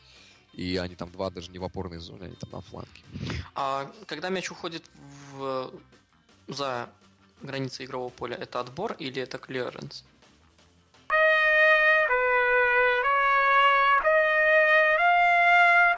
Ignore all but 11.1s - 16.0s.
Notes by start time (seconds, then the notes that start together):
11.10 D#5
12.09 B4
13.03 C#5
14.03 D#5
14.98 F5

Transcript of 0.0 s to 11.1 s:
И они там два даже не в опорной зоне, они там на фланге. А когда мяч уходит в, за границы игрового поля, это отбор или это клиренс?